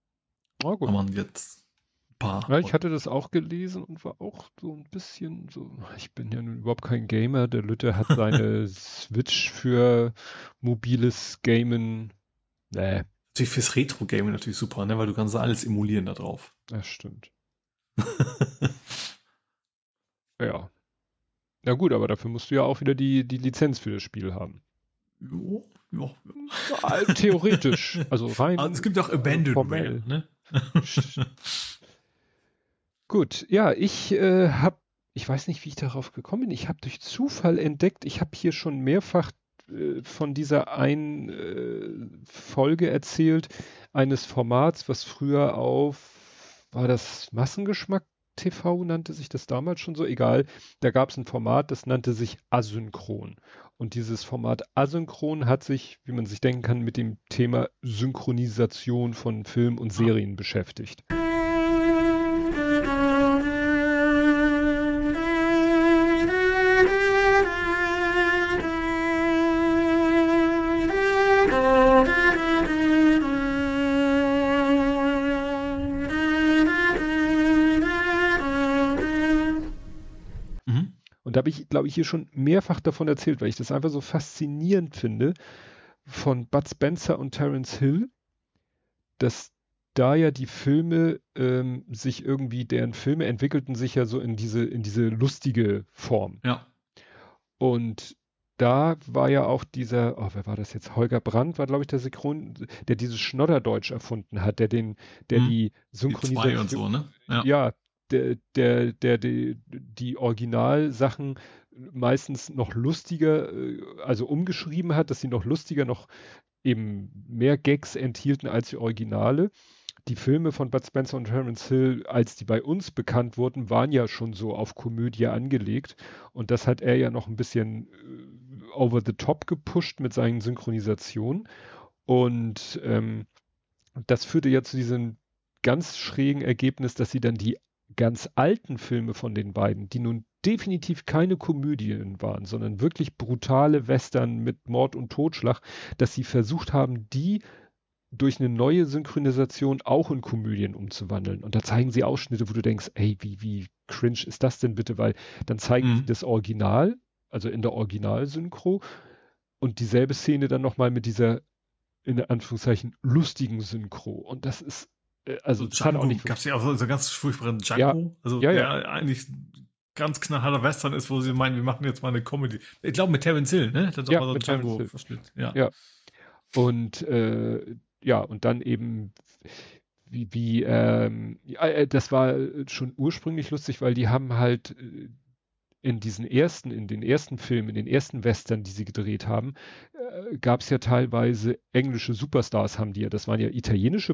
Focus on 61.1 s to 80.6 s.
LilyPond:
\new Staff \with { instrumentName = "cello" } { \time 4/4 \tempo 4 = 104 e'2~ e'8 d'8 cis'4 | d'2. e'4~ | e'4 fis'4 g'4 f'4~ | f'4 e'2.~ |
e'4 g'4 c'4 f'8 e'8 | dis'4 cis'2.~ | cis'2 dis'4 f'8 dis'8~ | dis'4 f'4 cis'4 dis'4 | }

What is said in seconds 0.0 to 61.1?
Oh, gut. Kann man jetzt ein paar. Ja, ich hatte das auch gelesen und war auch so ein bisschen so, ich bin ja nun überhaupt kein Gamer. Der Lütte hat seine Switch für mobiles Gamen. Nee. Natürlich fürs Retro-Gaming natürlich super, ne? weil du kannst alles emulieren da drauf. Das stimmt. ja. Ja gut, aber dafür musst du ja auch wieder die, die Lizenz für das Spiel haben. Jo, ja. ja. Theoretisch. Also rein. Also es gibt auch Abandoned formell. ne? gut, ja, ich äh, habe, ich weiß nicht, wie ich darauf gekommen bin. Ich habe durch Zufall entdeckt, ich habe hier schon mehrfach äh, von dieser einen äh, Folge erzählt, eines Formats, was früher auf, war das Massengeschmack TV nannte sich das damals schon so, egal. Da gab es ein Format, das nannte sich Asynchron. Und dieses Format Asynchron hat sich, wie man sich denken kann, mit dem Thema Synchronisation von Film und Serien beschäftigt.